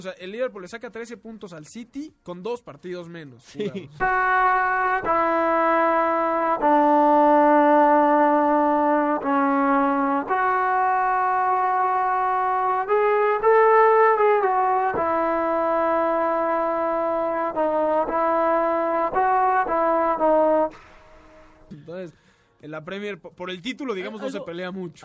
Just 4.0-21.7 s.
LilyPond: \new Staff \with { instrumentName = "trombone" } { \time 4/4 \tempo 4 = 115 fis'2 e'2~ | e'4 d'2.~ | d'2 cis'2 | fis'1~ |
fis'4 gis'4 a'4. gis'8 | fis'4 e'2.~ | e'2 dis'4 e'4~ | e'4 fis'4 e'4 dis'4 | }